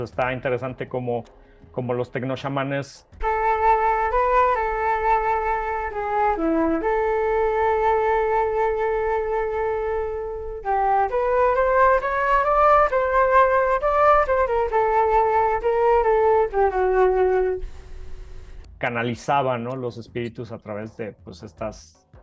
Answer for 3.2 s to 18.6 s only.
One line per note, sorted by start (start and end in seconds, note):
3.22 4.11 A4
4.11 4.55 B4
4.55 5.90 A4
5.91 6.36 G#4
6.36 6.81 E4
6.81 10.64 A4
10.64 11.09 G4
11.10 11.55 B4
11.55 12.00 C5
12.01 12.44 C#5
12.44 12.89 D5
12.90 13.81 C5
13.81 14.26 D5
14.27 14.47 C5
14.47 14.69 A#4
14.71 15.61 A4
15.62 16.03 A#4
16.03 16.48 A4
16.52 16.70 G4
16.70 17.60 F#4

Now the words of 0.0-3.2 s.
está interesante como, como los tecnochamanes